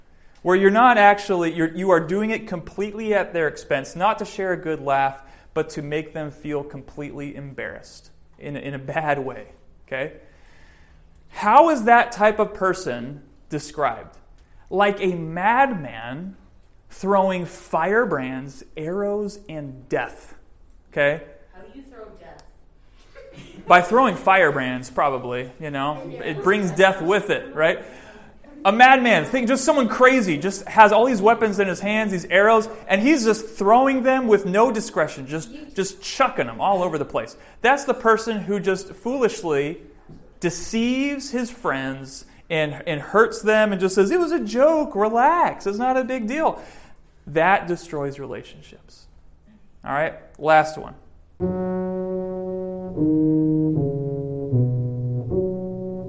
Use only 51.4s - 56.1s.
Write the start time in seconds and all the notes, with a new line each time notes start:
51.40 F#3
52.96 D#3
53.75 C#3
54.51 B2
55.30 F#3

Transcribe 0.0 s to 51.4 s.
where you're not actually you're, you are doing it completely at their expense not to share a good laugh but to make them feel completely embarrassed in, in a bad way okay? How is that type of person described? Like a madman throwing firebrands arrows and death okay? How do you throw death? by throwing firebrands probably you know? It brings death with it right a madman, think just someone crazy, just has all these weapons in his hands, these arrows, and he's just throwing them with no discretion, just just chucking them all over the place. That's the person who just foolishly deceives his friends and, and hurts them and just says, It was a joke, relax, it's not a big deal. That destroys relationships. All right, last one.